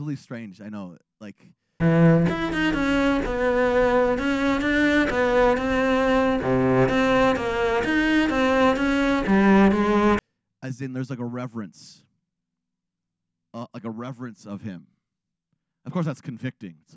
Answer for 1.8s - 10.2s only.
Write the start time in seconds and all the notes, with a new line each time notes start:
1.80 E3
2.29 E4
2.52 D#4
2.73 C#4
3.25 B3
4.18 C#4
4.61 D4
5.09 B3
5.57 C4
6.42 C3
6.88 C4
7.36 A#3
7.84 D#4
8.29 C4
8.76 C#4
9.26 G3
9.71 G#3